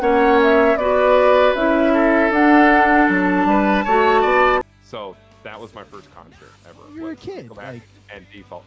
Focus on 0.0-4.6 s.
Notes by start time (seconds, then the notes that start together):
0.00 A#3 C#4 C#5 F#5
0.42 E5
0.75 B3 F#4 B4 D5
1.54 C#4 E4 E5
1.93 A4
2.30 D4 F#5
3.08 F#3 A5
3.45 G3 B4
3.84 A3 F#4 C#5
4.21 B3 D5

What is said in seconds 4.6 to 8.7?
So that was my first concert ever. You're a kid, like- and Default.